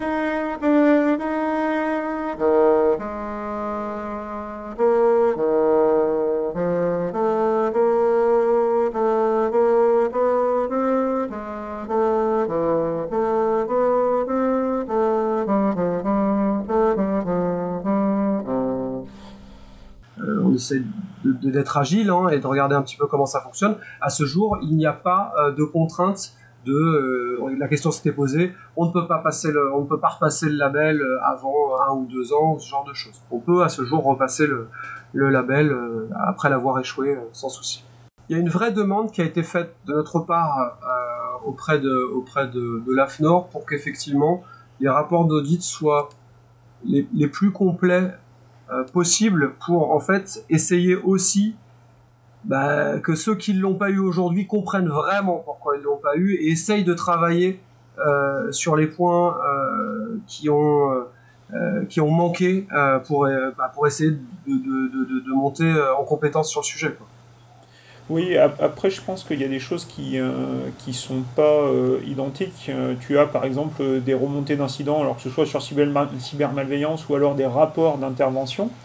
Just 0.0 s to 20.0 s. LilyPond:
\new Staff \with { instrumentName = "bassoon" } { \time 4/4 \tempo 4 = 101 dis'4 d'4 dis'2 | dis4 gis2. | ais4 dis2 f4 | a4 ais2 a4 |
ais4 b4 c'4 gis4 | a4 e4 a4 b4 | c'4 a4 g8 f8 g4 | a8 g8 f4 g4 c4 | }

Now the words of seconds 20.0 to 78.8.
on essaie d'être agile hein, et de regarder un petit peu comment ça fonctionne. À ce jour, il n'y a pas de contrainte de la question s'était posée, on ne peut pas passer le, on ne peut pas repasser le label avant un ou deux ans, ce genre de choses. On peut à ce jour repasser le, label euh, après l'avoir échoué euh, sans souci. Il y a une vraie demande qui a été faite de notre part euh, auprès de, auprès de, l'AFNOR pour qu'effectivement les rapports d'audit soient les, plus complets possibles pour en fait essayer aussi bah, que ceux qui ne l'ont pas eu aujourd'hui comprennent vraiment pourquoi ils l'ont pas eu et essayent de travailler euh, sur les points euh, qui ont euh, qui ont manqué pour, bah, pour essayer de, de, de, monter en compétence sur le sujet. Quoi. Oui, après je pense qu'il y a des choses qui ne qui sont pas identiques. tu as par exemple des remontées d'incidents, alors que ce soit sur cybermalveillance ou alors des rapports d'intervention.